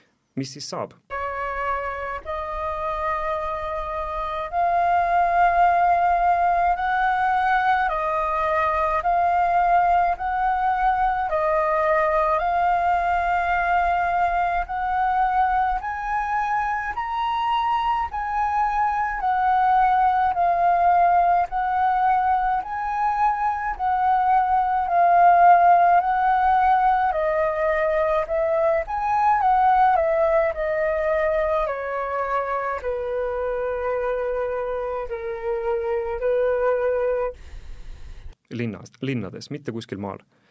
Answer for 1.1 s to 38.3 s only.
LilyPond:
\new Staff \with { instrumentName = "flute" } { \time 4/4 \tempo 4 = 53 cis''4 dis''2 f''4~ | f''4 fis''4 dis''4 f''4 | fis''4 dis''4 f''2 | fis''4 gis''4 ais''4 gis''4 |
fis''4 f''4 fis''4 gis''4 | fis''4 f''4 fis''4 dis''4 | e''8 gis''8 fis''8 e''8 dis''4 cis''4 | b'2 ais'4 b'4 | }